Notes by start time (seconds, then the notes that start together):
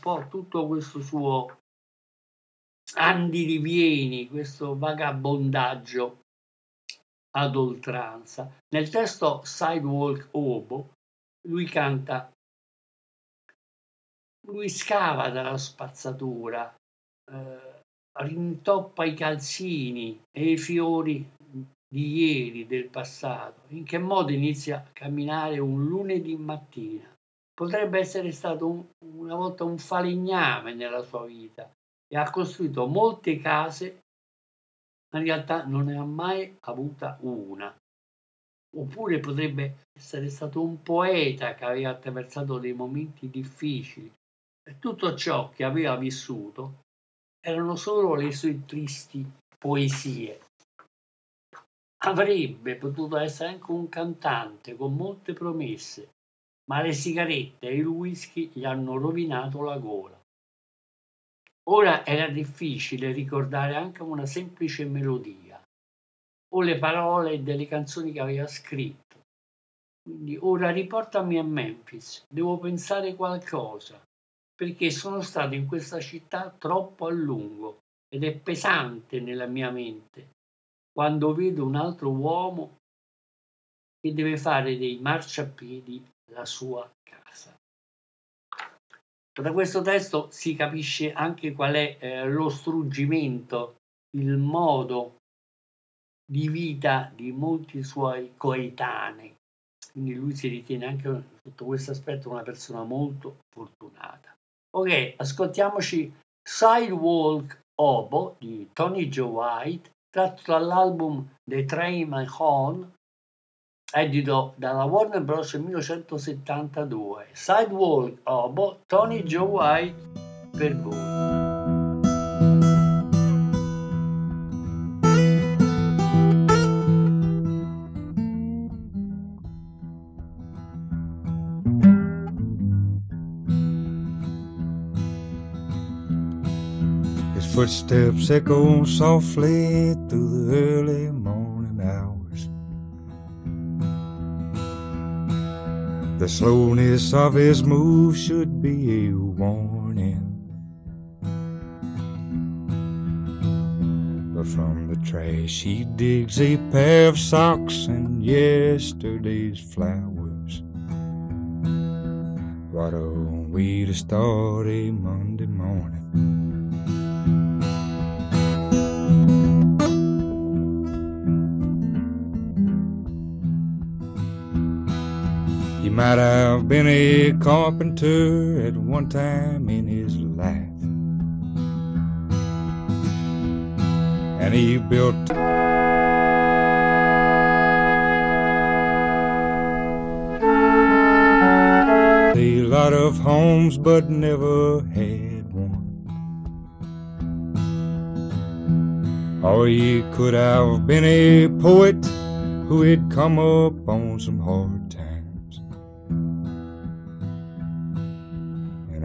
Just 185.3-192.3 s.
185.30 E3 B3 G#4 E5
190.39 A3 C#4 A4
190.87 G#3
191.37 F#3 F#5
191.85 A3 G#4 E5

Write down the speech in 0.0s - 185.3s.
po' tutto questo suo andirivieni, questo vagabondaggio ad oltranza. Nel testo Sidewalk Obo lui canta, lui scava dalla spazzatura, eh, rintoppa i calzini e i fiori di ieri, del passato. In che modo inizia a camminare un lunedì mattina? Potrebbe essere stato un- una volta un falegname nella sua vita e ha costruito molte case, ma in realtà non ne ha mai avuta una. Oppure potrebbe essere stato un poeta che aveva attraversato dei momenti difficili e tutto ciò che aveva vissuto erano solo le sue tristi poesie. Avrebbe potuto essere anche un cantante con molte promesse, ma le sigarette e il whisky gli hanno rovinato la gola. Ora era difficile ricordare anche una semplice melodia o le parole delle canzoni che aveva scritto. Quindi ora riportami a Memphis, devo pensare qualcosa, perché sono stato in questa città troppo a lungo ed è pesante nella mia mente quando vedo un altro uomo che deve fare dei marciapiedi la sua. Da questo testo si capisce anche qual è eh, lo struggimento, il modo di vita di molti suoi coetanei. Quindi lui si ritiene anche sotto questo aspetto una persona molto fortunata. Ok, ascoltiamoci Sidewalk Obo di Tony Joe White, tratto dall'album The Train My Horn, edito dalla Warner Bros. nel 1972. Sidewalk Obo, Tony Joe White per voi. Footsteps echo softly through the early The slowness of his move should be a warning. But from the trash he digs a pair of socks and yesterday's flowers. What a way to start a Monday morning. Might have been a carpenter at one time in his life. And he built